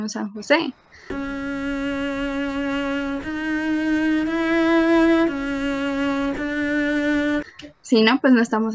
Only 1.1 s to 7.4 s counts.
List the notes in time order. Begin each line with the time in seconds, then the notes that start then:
1.10 C#4
3.23 D#4
4.26 E4
5.28 C#4
6.37 D4